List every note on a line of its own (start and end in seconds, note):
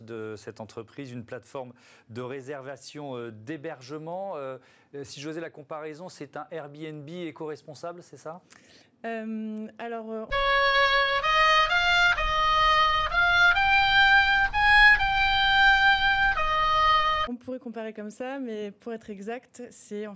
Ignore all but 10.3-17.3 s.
10.31 11.22 C#5
11.22 11.69 D#5
11.69 12.15 F5
12.16 13.09 D#5
13.11 13.54 F5
13.54 14.47 G5
14.53 14.98 G#5
14.98 16.35 G5
16.35 17.27 D#5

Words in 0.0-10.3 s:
de cette entreprise, une plateforme de réservation euh, d'hébergement. Euh, si j'osais la comparaison, c'est un Airbnb éco-responsable, c'est ça? Alors,